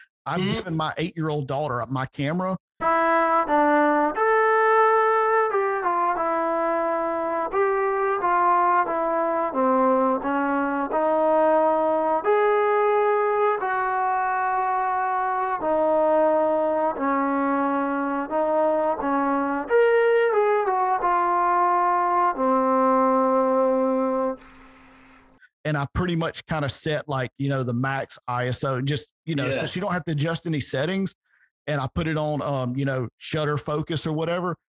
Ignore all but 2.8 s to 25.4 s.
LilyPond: \new Staff \with { instrumentName = "trombone" } { \time 4/4 \tempo 4 = 89 e'4 d'4 a'2 | g'8 f'8 e'2 g'4 | f'4 e'4 c'4 cis'4 | dis'2 gis'2 |
fis'2. dis'4~ | dis'4 cis'2 dis'4 | cis'4 ais'4 gis'8 fis'8 f'4~ | f'4 c'2. | }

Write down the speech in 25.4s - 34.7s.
and I pretty much kind of set like, you know, the max ISO, just, you know, yeah. so she don't have to adjust any settings. And I put it on, um, you know, shutter focus or whatever.